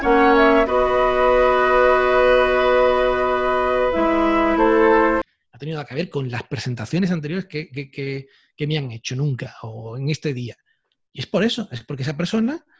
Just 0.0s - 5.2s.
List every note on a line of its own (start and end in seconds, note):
0.00 0.66 A#3
0.00 0.65 C#4
0.00 0.66 C#5
0.00 0.35 F#5
0.35 0.66 E5
0.65 3.92 B3
0.65 3.92 F#4
0.65 4.57 B4
0.65 3.92 D#5
3.92 4.56 G#3
3.92 5.22 E4
3.92 4.57 E5
4.56 5.21 A3
4.56 5.22 A4
4.56 5.22 C5